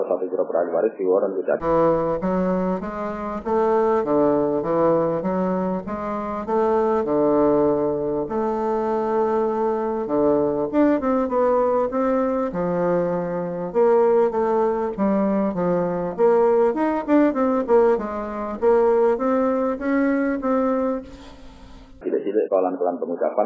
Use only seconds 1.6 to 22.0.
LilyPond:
\new Staff \with { instrumentName = "bassoon" } { \time 4/4 \tempo 4 = 99 e4 fis4 gis4 a4 | d4 e4 fis4 gis4 | a4 d2 a4~ | a2 d4 d'8 c'8 |
b4 c'4 f2 | ais4 a4 g4 f4 | ais4 dis'8 d'8 c'8 ais8 gis4 | ais4 c'4 cis'4 c'4 | }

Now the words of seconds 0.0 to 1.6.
satu jura perali waris siwaran bisa